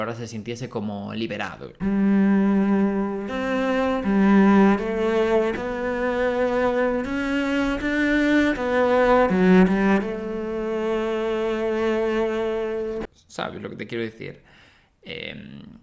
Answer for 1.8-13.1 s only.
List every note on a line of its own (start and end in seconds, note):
1.80 3.28 G3
3.28 4.03 C4
4.04 4.78 G3
4.78 5.53 A3
5.55 7.04 B3
7.04 7.79 C#4
7.80 8.55 D4
8.55 9.29 B3
9.29 9.66 F#3
9.68 10.01 G3
10.01 13.01 A3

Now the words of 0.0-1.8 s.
ahora se sintiese como liberado.